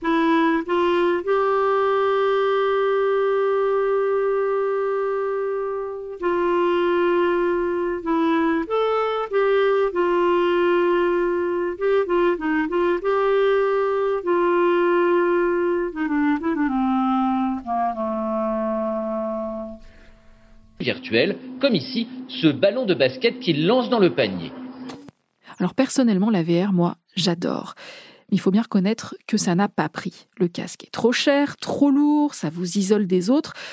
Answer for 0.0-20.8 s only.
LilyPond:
\new Staff \with { instrumentName = "clarinet" } { \time 4/4 \tempo 4 = 97 e'4 f'4 g'2~ | g'1~ | g'2 f'2~ | f'4 e'4 a'4 g'4 |
f'2. g'8 f'8 | dis'8 f'8 g'2 f'4~ | f'4.~ f'16 dis'16 d'8 e'16 d'16 c'4~ | c'8 ais8 a2. | }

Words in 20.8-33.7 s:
virtuels, comme ici, ce ballon de basket qu'il lance dans le panier. Alors personnellement, la VR, moi, j'adore. Mais il faut bien reconnaître que ça n'a pas pris. Le casque est trop cher, trop lourd, ça vous isole des autres,